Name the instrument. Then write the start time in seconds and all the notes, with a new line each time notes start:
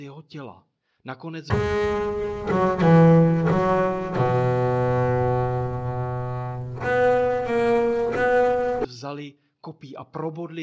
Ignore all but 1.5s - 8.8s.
double bass
1.50 G#3
2.51 F#3
2.81 E3
3.50 F#3
4.16 B2
6.83 B3
7.46 A#3
8.15 B3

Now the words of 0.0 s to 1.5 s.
jeho těla nakonec